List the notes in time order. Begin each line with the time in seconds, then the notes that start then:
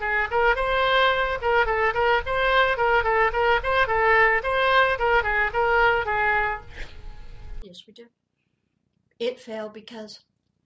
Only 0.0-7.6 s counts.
0.00 G#4
0.31 A#4
0.55 C5
1.41 A#4
1.66 A4
1.93 A#4
2.26 C5
2.77 A#4
3.03 A4
3.32 A#4
3.63 C5
3.87 A4
4.43 C5
4.99 A#4
5.23 G#4
5.53 A#4
6.06 G#4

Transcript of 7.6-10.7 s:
Yes, we do. It fell because